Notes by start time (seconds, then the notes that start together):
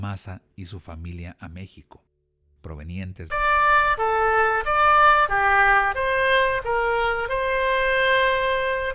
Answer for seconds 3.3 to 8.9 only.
3.30 D5
3.97 A4
4.65 D5
5.28 G4
5.95 C5
6.64 A#4
7.28 C5